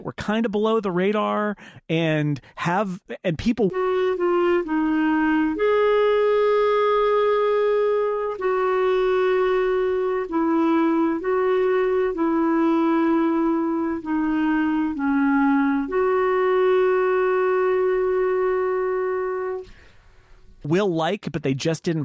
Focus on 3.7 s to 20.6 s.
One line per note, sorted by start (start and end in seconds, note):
3.70 4.16 F#4
4.16 4.63 F4
4.64 5.55 D#4
5.55 8.37 G#4
8.38 10.26 F#4
10.29 11.20 E4
11.20 12.14 F#4
12.14 14.01 E4
14.02 14.94 D#4
14.94 15.88 C#4
15.88 19.63 F#4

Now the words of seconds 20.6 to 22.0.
will like but they just didn't